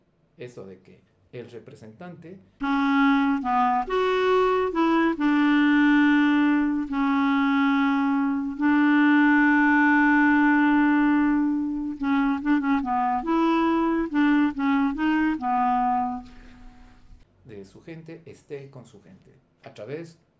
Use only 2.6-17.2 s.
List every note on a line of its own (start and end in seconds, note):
2.61 3.42 C#4
3.42 3.84 B3
3.87 4.72 F#4
4.72 5.14 E4
5.17 6.87 D4
6.88 8.57 C#4
8.57 11.97 D4
11.97 12.40 C#4
12.41 12.59 D4
12.59 12.81 C#4
12.82 13.23 B3
13.23 14.08 E4
14.09 14.52 D4
14.54 14.93 C#4
14.93 15.36 D#4
15.38 16.23 B3